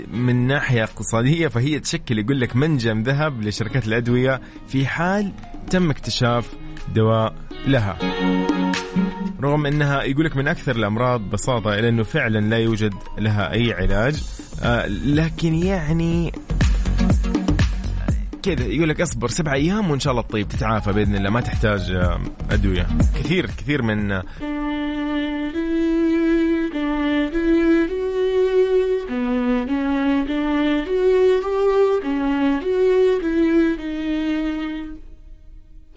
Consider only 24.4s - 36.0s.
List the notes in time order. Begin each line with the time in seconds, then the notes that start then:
24.40 D4
25.53 E4
26.72 D4
27.31 E4
27.88 F#4
29.08 B3
29.67 C#4
30.27 D4
30.85 F#4
31.41 G4
32.03 C#4
32.61 F#4
33.21 E4
33.77 D#4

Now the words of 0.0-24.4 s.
من ناحية اقتصادية فهي تشكل يقول لك منجم ذهب لشركات الأدوية في حال تم اكتشاف دواء لها. رغم أنها يقول لك من أكثر الأمراض بساطة إلى أنه فعلا لا يوجد لها أي علاج آه لكن يعني كذا يقول لك اصبر سبع أيام وإن شاء الله تطيب تتعافى بإذن الله ما تحتاج آه، أدوية. كثير كثير من